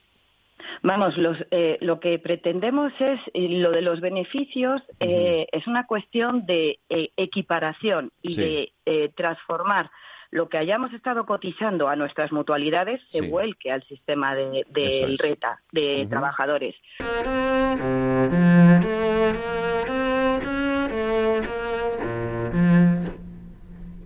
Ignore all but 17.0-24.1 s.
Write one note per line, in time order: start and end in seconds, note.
17.00 17.24 A#3
17.24 17.77 C4
17.79 18.30 C3
18.30 18.82 F3
18.82 19.34 A3
19.34 19.87 A#3
19.87 20.39 C4
20.44 20.89 C#4
20.89 21.42 A3
21.45 21.98 A#3
22.03 22.51 A#2
22.51 23.04 F3